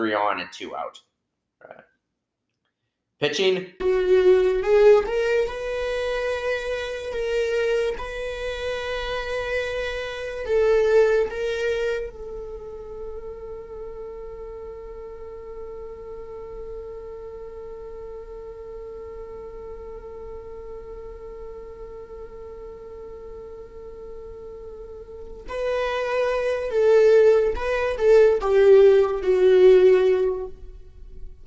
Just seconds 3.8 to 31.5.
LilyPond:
\new Staff \with { instrumentName = "viola" } { \time 4/4 \tempo 4 = 72 fis'4 gis'8 ais'8 b'2 | ais'4 b'2. | a'4 ais'4 a'2~ | a'1~ |
a'1~ | a'1~ | a'2 b'4. a'8~ | a'8 b'8 a'8 g'4 fis'4. | }